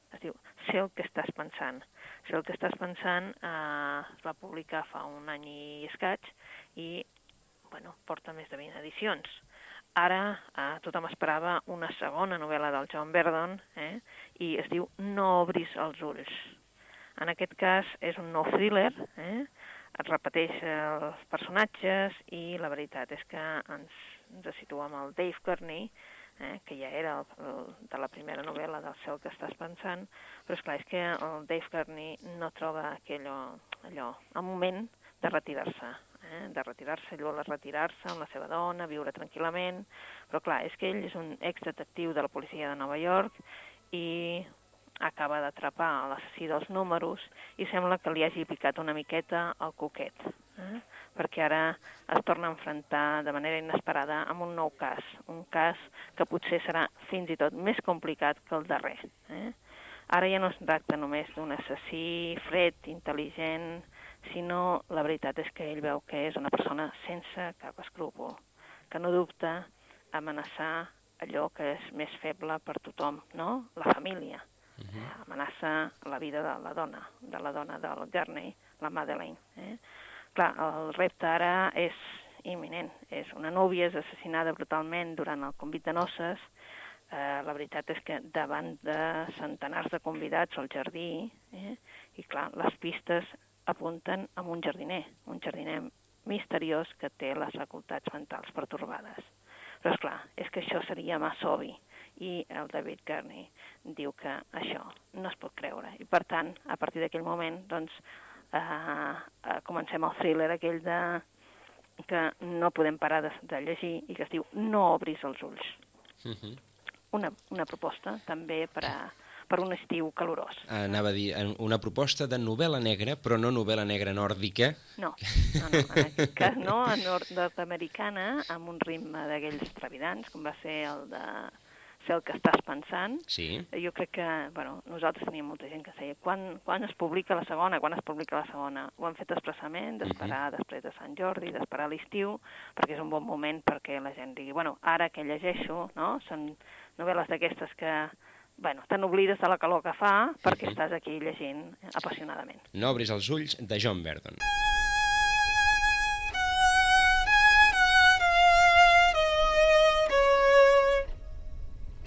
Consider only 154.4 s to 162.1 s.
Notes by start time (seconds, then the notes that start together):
154.40 G#5
156.34 F#5
157.26 G#5
157.72 F#5
158.19 F5
159.14 D#5
160.09 C#5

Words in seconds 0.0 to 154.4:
Es diu Sé el que estàs pensant. Sé el que estàs pensant eh, va publicar fa un any i escaig i bueno, porta més de 20 edicions. Ara eh, tothom esperava una segona novel·la del John Verdon eh, i es diu No obris els ulls. En aquest cas és un nou thriller, eh, es repeteix els personatges i la veritat és que ens, ens situa amb el Dave Kearney, eh, que ja era el, el, de la primera novel·la del cel que estàs pensant, però és clar, és que el Dave Kearney no troba aquello, allò, el moment de retirar-se, eh, de retirar-se, vol retirar-se amb la seva dona, viure tranquil·lament, però clar, és que ell és un ex-detectiu de la policia de Nova York i acaba d'atrapar l'assassí dels números i sembla que li hagi picat una miqueta el coquet. Eh? perquè ara es torna a enfrontar de manera inesperada amb un nou cas, un cas que potser serà fins i tot més complicat que el darrer. Eh? Ara ja no es tracta només d'un assassí fred, intel·ligent, sinó la veritat és que ell veu que és una persona sense cap escrúpol, que no dubta amenaçar allò que és més feble per tothom, no? La família. Uh mhm. -huh. Amenaça la vida de la dona, de la dona del Gurney, la Madeleine. Eh? Clar, el repte ara és imminent. És una núvia és assassinada brutalment durant el convit de noces. Eh, la veritat és que davant de centenars de convidats al jardí, eh, i clar, les pistes apunten a un jardiner, un jardiner misteriós que té les facultats mentals pertorbades. Però, és clar, és que això seria massa obvi i el David Kearney diu que això no es pot creure. I, per tant, a partir d'aquell moment, doncs, eh, eh, comencem el thriller aquell de que no podem parar de, de llegir i que es diu No obris els ulls. Uh mhm. -huh. una, una proposta també per a, per un estiu calorós. Anava a dir, una proposta de novel·la negra, però no novel·la negra nòrdica. No, no, no en aquest cas no, nord-americana, amb un ritme d'aquells trevidants, com va ser el de ser el que estàs pensant. Sí. Jo crec que, bueno, nosaltres teníem molta gent que deia quan, quan es publica la segona, quan es publica la segona. Ho han fet expressament, d'esperar uh -huh. després de Sant Jordi, d'esperar l'estiu, perquè és un bon moment perquè la gent digui, bueno, ara que llegeixo, no?, són novel·les d'aquestes que bueno, t'oblides de la calor que fa perquè uh -huh. estàs aquí llegint apassionadament. No obris els ulls de John Verdon.